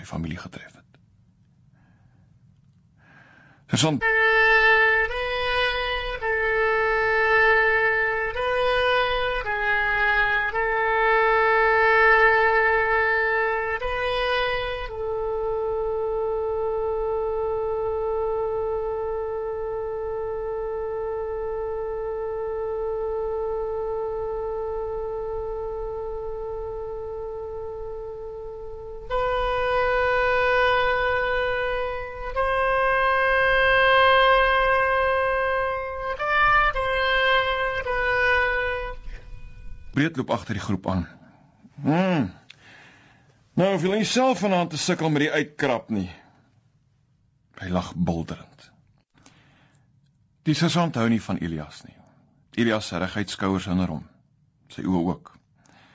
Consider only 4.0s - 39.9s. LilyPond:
\new Staff \with { instrumentName = "oboe" } { \time 4/4 \tempo 4 = 55 a'4 b'4 a'2 | b'4 gis'4 a'2~ | a'4 b'4 a'2~ | a'1~ |
a'1~ | a'2. b'4~ | b'2 c''2~ | c''4. d''8 c''4 b'4 | }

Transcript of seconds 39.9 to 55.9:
breed loop agter die groep aan. Hm. Nou hoef jy nie self vanaand te sukkel met die uitkrap nie. Hy lag bulderend. Sergeant hou nie van Elias nie. Elias se reguit skouers hinder hom. Sy oë ook.